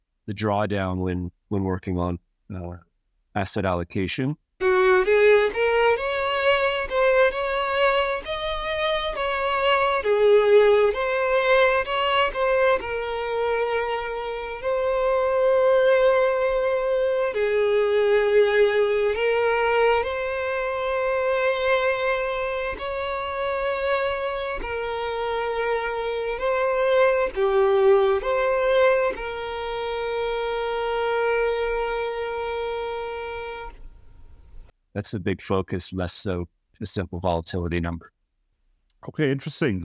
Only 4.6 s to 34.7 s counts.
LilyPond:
\new Staff \with { instrumentName = "violin" } { \time 4/4 \tempo 4 = 66 fis'8 gis'8 ais'8 cis''4 c''8 cis''4 | dis''4 cis''4 gis'4 c''4 | cis''8 c''8 ais'2 c''4~ | c''2 gis'2 |
ais'4 c''2. | cis''2 ais'2 | c''4 g'4 c''4 ais'4~ | ais'1 | }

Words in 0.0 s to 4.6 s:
the drawdown when, when working on uh, asset allocation.